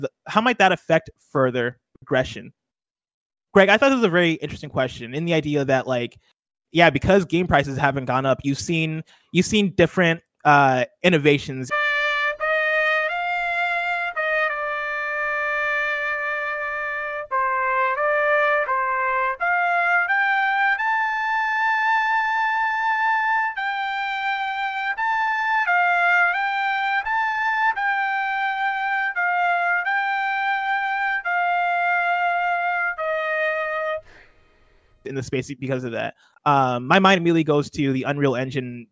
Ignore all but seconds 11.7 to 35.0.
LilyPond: \new Staff \with { instrumentName = "trumpet" } { \time 4/4 \tempo 4 = 86 d''4 dis''4 f''4. dis''8 | d''1 | c''4 d''4 c''4 f''4 | g''4 a''2.~ |
a''4 g''2 a''4 | f''4 g''4 a''4 g''4~ | g''4 f''4 g''2 | f''2~ f''8 dis''4. | }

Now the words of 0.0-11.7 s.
the, how might that affect further progression? Greg, I thought this was a very interesting question in the idea that like yeah, because game prices haven't gone up, you've seen you've seen different uh, innovations